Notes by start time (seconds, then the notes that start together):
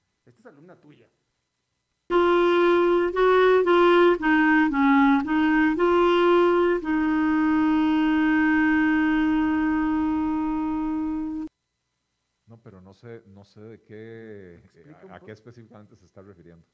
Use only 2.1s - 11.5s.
2.10 F4
3.13 F#4
3.64 F4
4.19 D#4
4.70 C#4
5.24 D#4
5.76 F4
6.81 D#4